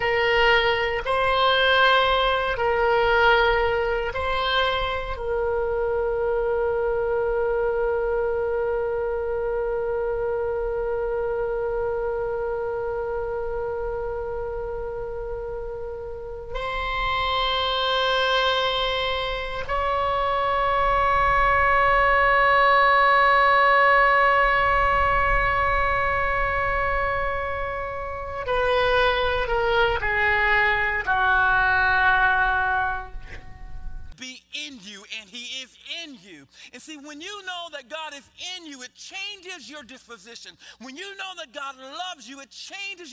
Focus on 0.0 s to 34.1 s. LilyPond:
\new Staff \with { instrumentName = "oboe" } { \time 4/4 \tempo 4 = 58 ais'4 c''4. ais'4. | c''4 ais'2.~ | ais'1~ | ais'1 |
c''2. cis''4~ | cis''1~ | cis''2.~ cis''8 b'8~ | b'8 ais'8 gis'4 fis'2 | }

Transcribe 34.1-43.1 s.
be in you and He is in you. And see, when you know that God is in you, it changes your disposition. When you know that God loves you, it changes